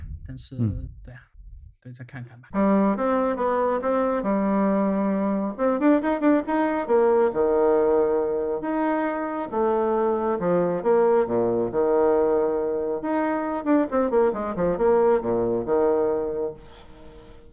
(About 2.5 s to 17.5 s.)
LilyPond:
\new Staff \with { instrumentName = "bassoon" } { \time 4/4 \tempo 4 = 137 g4 c'4 b4 c'4 | g2. c'8 d'8 | dis'8 d'8 dis'4 ais4 dis4~ | dis2 dis'2 |
a2 f4 ais4 | ais,4 dis2. | dis'4. d'8 c'8 ais8 gis8 f8 | ais4 ais,4 dis2 | }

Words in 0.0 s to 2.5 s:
但是对啊，对，再看看吧。